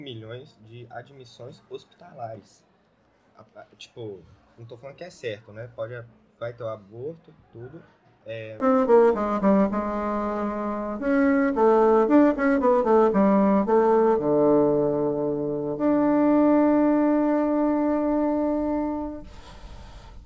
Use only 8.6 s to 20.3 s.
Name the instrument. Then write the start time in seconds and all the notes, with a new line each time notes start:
bassoon
8.60 C4
8.86 A#3
9.14 G#3
9.41 G3
9.71 G#3
10.99 C#4
11.55 A3
12.07 D4
12.36 C#4
12.60 B3
12.83 A3
13.13 G3
13.66 A3
14.18 D3
15.77 D4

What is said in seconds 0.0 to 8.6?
milhões de admissões hospitalares. Tipo, não tô falando que é certo, né? Pode, vai ter o aborto, tudo, é,